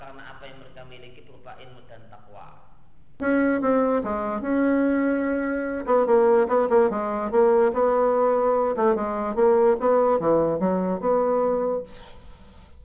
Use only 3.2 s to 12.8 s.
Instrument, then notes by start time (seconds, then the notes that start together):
bassoon
3.20 C#4
3.61 C4
4.03 G#3
4.41 C#4
5.86 B3
6.06 A#3
6.47 B3
6.69 A#3
6.90 G#3
7.31 A#3
7.73 B3
8.76 A3
8.95 G#3
9.35 A#3
9.80 B3
10.19 E3
10.59 F#3
11.00 B3